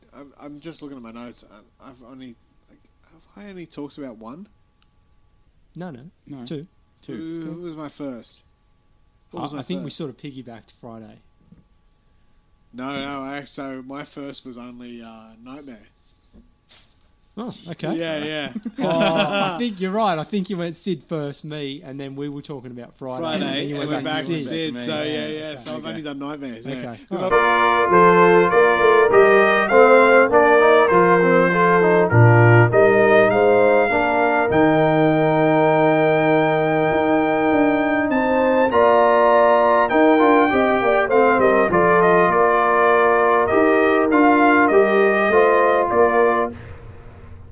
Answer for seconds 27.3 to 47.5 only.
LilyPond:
<<
  \new Staff \with { instrumentName = "trumpet" } { \time 4/4 \tempo 4 = 100 d''4 c''4 d''4 dis''4 | f''4 d''4 c''2 | ais'4 dis''4 f''2 | g''1~ |
g''2 a''4 ais''4~ | ais''4 g''2 f''8 dis''8 | d''8 dis''8 d''2 dis''4 | f''4 dis''2 d''4 | }
  \new Staff \with { instrumentName = "horn" } { \time 4/4 ais'4 a'4 ais'2 | c''4 ais'2 a'4 | f'4 ais'4 c''4 ais'4~ | ais'1~ |
ais'2 c''4 d''4~ | d''4 ais'4 dis''8 d''8 c''8 ais'8 | a'4 ais'2.~ | ais'2 c''4 ais'4 | }
  \new Staff \with { instrumentName = "trombone" } { \time 4/4 f'2. g'4 | c'4 d'8 dis'8 f'8 c'8 f'8 dis'8 | d'4 dis'2 d'4 | dis'1~ |
dis'2. f'4~ | f'4 dis'8 f'8 g'4 c'4 | f'2. g'4 | f'4 g'4 f'2 | }
  \new Staff \with { instrumentName = "tuba" } { \time 4/4 ais4 f4 ais8 a8 g4 | a4 ais4 f2 | ais,4 g4 gis4 ais4 | dis1 |
dis'4 d'4 c'4 ais4~ | ais4 dis'8 d'8 c'8 ais8 a8 g8 | f4 ais2 dis'4 | d'4 g4 a4 ais4 | }
>>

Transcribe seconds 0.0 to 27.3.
I'm, I'm just looking at my notes. and I've only like, have I only talked about one? No, no, No, two. two. Who, who was my first? What was I, my I think we first? sort of piggybacked Friday. No, no. I, so my first was only uh, Nightmare. Oh, okay. Yeah, yeah. oh, I think you're right. I think you went Sid first, me, and then we were talking about Friday. and then Friday, you and went we're back to with Sid. Sid. To So yeah, Yeah, yeah. okay. So I've Okay. only done Nightmare. Okay, Because I alright.